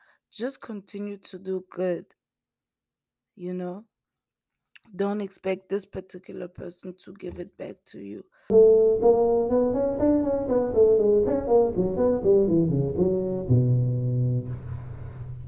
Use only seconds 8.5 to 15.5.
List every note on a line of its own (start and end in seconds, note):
8.50 9.00 A3
9.01 9.49 A#3
9.49 9.73 B3
9.73 9.98 C#4
9.99 10.23 D4
10.23 10.48 C#4
10.48 10.73 B3
10.74 10.98 A3
10.98 11.23 G#3
11.26 11.47 C#4
11.47 11.72 A#3
11.76 11.96 F#3
11.96 12.21 B3
12.23 12.47 G3
12.47 12.69 E3
12.69 12.94 C#3
12.97 13.47 F#3
13.48 14.47 B2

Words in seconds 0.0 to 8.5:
Just continue to do good. You know, don't expect this particular person to give it back to you